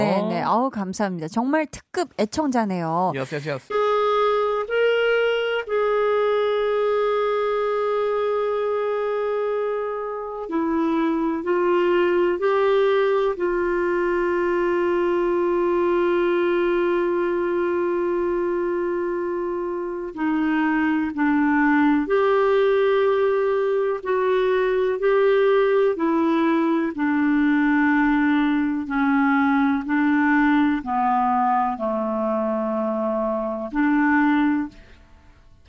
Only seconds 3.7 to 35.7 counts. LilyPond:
\new Staff \with { instrumentName = "clarinet" } { \time 4/4 \tempo 4 = 62 gis'4 ais'4 gis'2~ | gis'2. e'4 | f'4 g'4 f'2~ | f'1~ |
f'4 dis'4 d'4 g'4~ | g'4 fis'4 g'4 e'4 | d'2 cis'4 d'4 | b4 a2 d'4 | }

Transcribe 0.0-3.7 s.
네, 네. 아우 감사합니다. 정말 특급 애청자네요. yes yes yes.